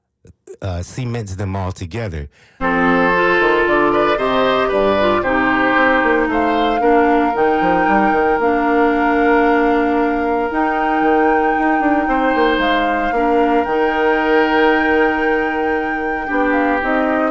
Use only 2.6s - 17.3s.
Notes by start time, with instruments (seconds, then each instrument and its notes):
2.60 bassoon F3, clarinet C4, oboe A4, flute C5
3.14 clarinet F4
3.40 bassoon D#3
3.66 bassoon D3, flute D5
3.92 oboe B4
4.17 bassoon C3, clarinet G4, oboe C5, flute D#5
4.68 bassoon G2, oboe B4, flute D5
5.00 clarinet F4
5.22 bassoon C3, clarinet D#4, oboe G4, flute C5
5.76 bassoon C4
6.02 bassoon A#3
6.27 bassoon A3, oboe C5, flute F5
6.79 bassoon A#3, clarinet D4, oboe A#4
7.34 bassoon D#3, clarinet D#4, flute G5
7.60 bassoon F3
7.87 bassoon G3
8.11 bassoon D#3
8.38 bassoon A#3, clarinet D4, flute F5
10.50 clarinet D#4, bassoon D#4, flute G5
11.01 bassoon D#3
11.58 bassoon D#4
11.80 bassoon D4
12.07 bassoon C4, oboe C5
12.34 bassoon A#3
12.58 bassoon G#3, flute F5
13.11 bassoon A#3, clarinet D4, oboe A#4
13.64 bassoon D#3, clarinet D#4, flute G5
16.26 bassoon B3, clarinet D4, oboe G4
16.52 flute F5
16.81 bassoon C4, clarinet D#4, flute D#5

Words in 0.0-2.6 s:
uh, cements them all together.